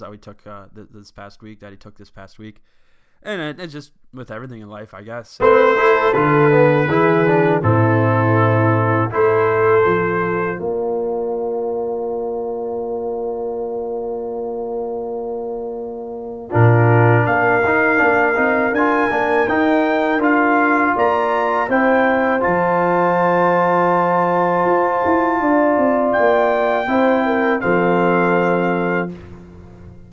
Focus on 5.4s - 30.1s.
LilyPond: <<
  \new Staff \with { instrumentName = "trumpet" } { \time 4/4 \tempo 4 = 81 c''4 b'2 a'4~ | a'4 c''2 d''4~ | d''1~ | d''2. ais'4 |
f''2 gis''4 g''4 | f''4 ais''4 g''4 a''4~ | a''1 | g''2 f''2 | }
  \new Staff \with { instrumentName = "horn" } { \time 4/4 b'8 a'4. gis'4 e'4~ | e'4 a'2 ais'4~ | ais'1~ | ais'2. f'4 |
ais'1~ | ais'4 d''4 c''2~ | c''2. d''4~ | d''4 c''8 ais'8 a'2 | }
  \new Staff \with { instrumentName = "trombone" } { \time 4/4 c'8 e'8 f'8 b8 e'8 d'8 c'4~ | c'4 e'4 f'2~ | f'1~ | f'2. d'4~ |
d'8 dis'8 d'8 dis'8 f'8 d'8 dis'4 | f'2 e'4 f'4~ | f'1~ | f'4 e'4 c'2 | }
  \new Staff \with { instrumentName = "tuba" } { \time 4/4 a4 d4 e4 a,4~ | a,4 a4 f4 ais4~ | ais1~ | ais2. ais,4 |
ais8 dis'8 ais8 c'8 d'8 ais8 dis'4 | d'4 ais4 c'4 f4~ | f2 f'8 e'8 d'8 c'8 | ais4 c'4 f2 | }
>>